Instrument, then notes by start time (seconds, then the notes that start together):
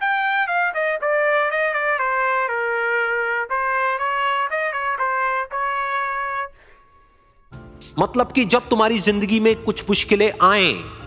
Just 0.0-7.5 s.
trumpet
0.00 G5
0.47 F5
0.74 D#5
1.01 D5
1.50 D#5
1.73 D5
1.98 C5
2.48 A#4
3.49 C5
3.98 C#5
4.50 D#5
4.72 C#5
4.98 C5
5.51 C#5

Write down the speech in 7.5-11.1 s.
मतलब कि जब तुम्हारी ज़िंदगी में कुछ मुश्किलें आए